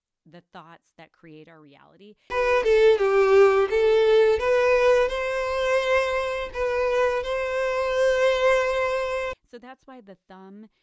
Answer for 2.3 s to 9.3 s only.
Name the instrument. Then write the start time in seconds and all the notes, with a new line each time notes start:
violin
2.30 B4
2.63 A4
2.98 G4
3.70 A4
4.39 B4
5.08 C5
6.54 B4
7.23 C5